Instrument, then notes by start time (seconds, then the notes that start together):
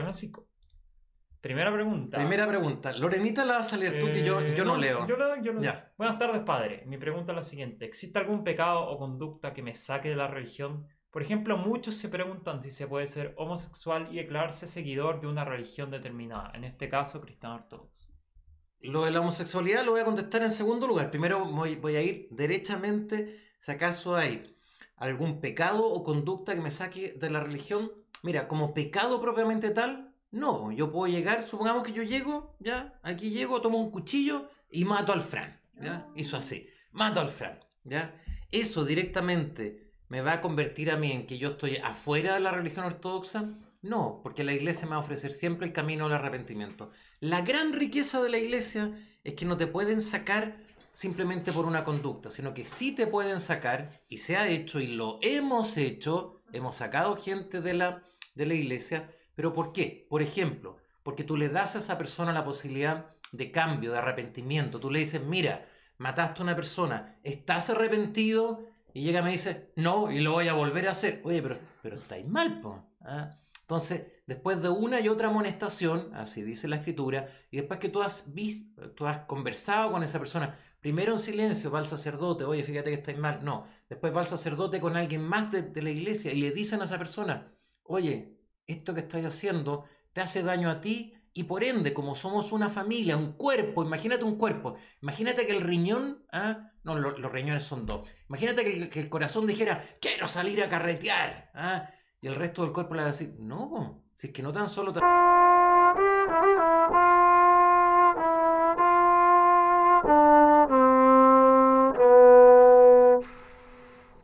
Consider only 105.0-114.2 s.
trombone
105.00 F4
105.96 G4
106.28 E4
106.42 G4
106.57 E4
106.92 F4
108.16 E4
108.77 F4
110.06 D4
110.68 C4
111.95 B3